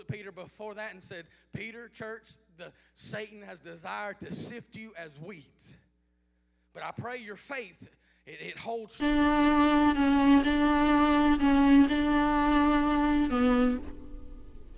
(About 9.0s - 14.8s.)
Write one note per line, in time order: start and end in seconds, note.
9.00 9.95 D4
9.95 10.42 C#4
10.44 11.39 D4
11.39 11.87 C#4
11.88 13.29 D4
13.29 13.77 B3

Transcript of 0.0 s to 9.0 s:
at Peter before that and said, Peter, church, the Satan has desired to sift you as wheat. But I pray your faith, it, it holds